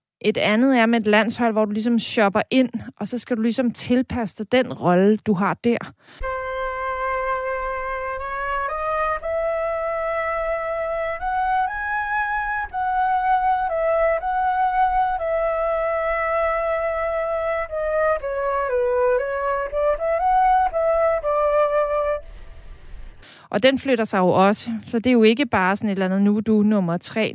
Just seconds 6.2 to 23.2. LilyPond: \new Staff \with { instrumentName = "flute" } { \time 4/4 \tempo 4 = 120 c''1 | cis''4 dis''4 e''2~ | e''2 fis''4 gis''4~ | gis''4 fis''2 e''4 |
fis''2 e''2~ | e''2. dis''4 | cis''4 b'4 cis''4 d''8 e''8 | fis''4 e''4 d''2 | }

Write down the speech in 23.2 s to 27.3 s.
Og den flytter sig jo også. Så det er jo ikke bare sådan et eller andet, nu er du nummer tre.